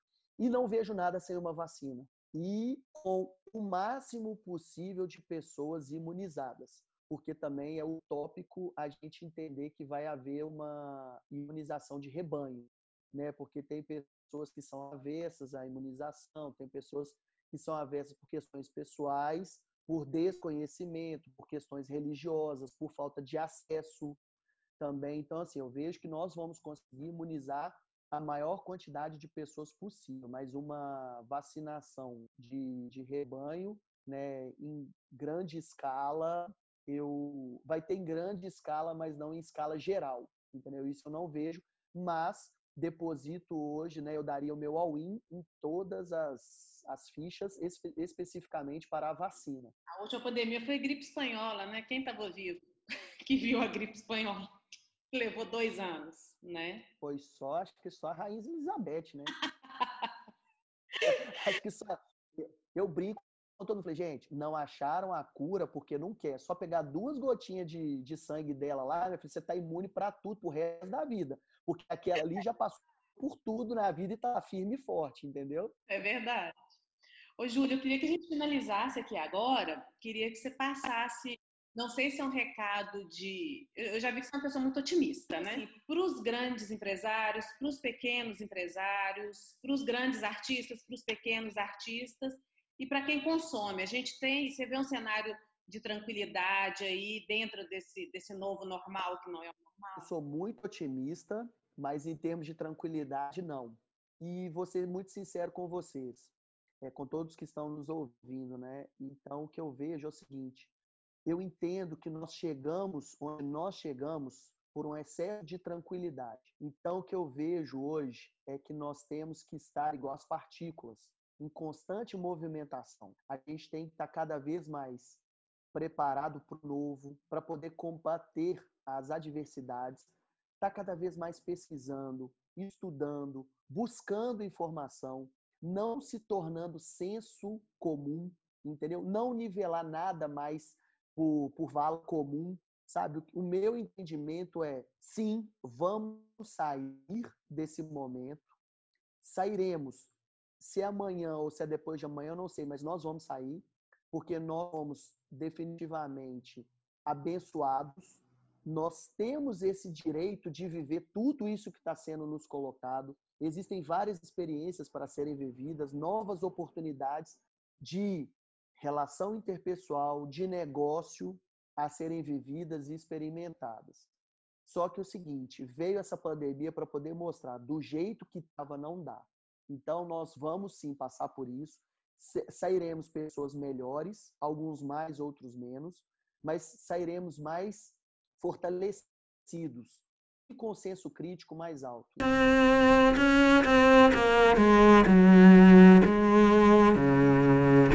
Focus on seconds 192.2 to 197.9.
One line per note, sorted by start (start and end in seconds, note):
192.20 193.15 C4
193.16 193.64 C#4
193.64 194.12 C4
194.14 194.56 A#3
194.56 195.04 G#3
195.06 196.01 F#3
196.04 196.95 G#3
196.95 197.90 C#3